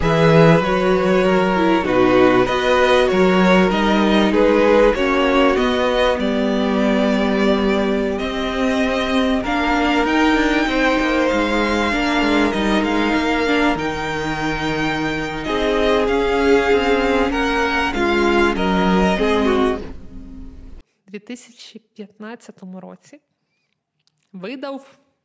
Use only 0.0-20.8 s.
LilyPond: <<
  \new Staff \with { instrumentName = "violin" } { \time 4/4 \tempo 4 = 97 e''4 cis''2 b'4 | dis''4 cis''4 dis''4 b'4 | cis''4 dis''4 d''2~ | d''4~ d''16 dis''2 f''8.~ |
f''16 g''2 f''4.~ f''16~ | f''16 dis''8 f''4. g''4.~ g''16~ | g''4 dis''4 f''2 | fis''4 f''4 dis''2 | }
  \new Staff \with { instrumentName = "violin" } { \time 4/4 b'2 ais'4 fis'4 | b'4 ais'2 gis'4 | fis'2 g'2~ | g'2.~ g'16 ais'8.~ |
ais'4~ ais'16 c''2 ais'8.~ | ais'1~ | ais'4 gis'2. | ais'4 f'4 ais'4 gis'8 fis'8 | }
  \new Staff \with { instrumentName = "viola" } { \time 4/4 gis'4 fis'4. e'8 dis'4 | fis'2 dis'2 | cis'4 b2.~ | b4~ b16 c'2 d'8.~ |
d'16 dis'2. d'8.~ | d'16 dis'4. d'8 dis'4.~ dis'16~ | dis'2 cis'2~ | cis'2. c'4 | }
  \new Staff \with { instrumentName = "cello" } { \time 4/4 e4 fis2 b,4 | b4 fis4 g4 gis4 | ais4 b4 g2~ | g4~ g16 c'2 ais8.~ |
ais16 dis'8 d'8 c'8 ais8 gis4 ais8 gis16~ | gis16 g8 gis8 ais4 dis4.~ dis16~ | dis4 c'4 cis'4 c'4 | ais4 gis4 fis4 gis4 | }
>>